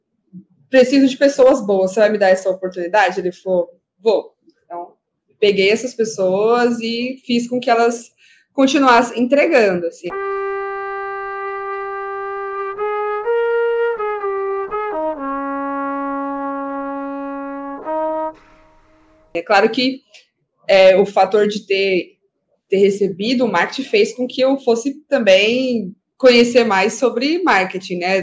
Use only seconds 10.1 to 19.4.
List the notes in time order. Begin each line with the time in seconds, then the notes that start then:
10.10 G4
12.77 G#4
13.24 A#4
13.97 G#4
14.20 G4
14.71 G#4
14.92 D#4
15.16 C#4
17.85 D#4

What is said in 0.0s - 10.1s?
preciso de pessoas boas, você vai me dar essa oportunidade? Ele falou, vou. Peguei essas pessoas e fiz com que elas continuassem entregando. Assim.